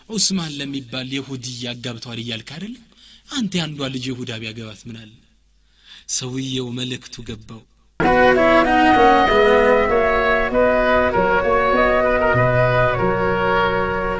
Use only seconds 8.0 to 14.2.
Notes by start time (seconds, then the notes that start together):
8.00 B3 F#4 B4 F#5
8.34 E4 C#5 E5
8.64 D#4 D#5 F#5
8.95 A#3 C#4
9.26 G#3 B3 E5
9.88 A#3 F#4 C#5
10.50 B3 B4 D#5
11.11 F#3 A#4 C#5
11.42 A#3 C#5
11.72 B3 D#5
12.03 B4
12.20 A#4
12.33 B2 B4
12.93 A#4 C#5
12.99 F#3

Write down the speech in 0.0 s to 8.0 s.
ዑስማን ለሚባል የሁድይ አጋብተዋል እያልክ አይደለም አንተ የአንዷ ልጅ የሁዳ ቢያገባት ምን አለ ሰውየው መልእክቱ ገባው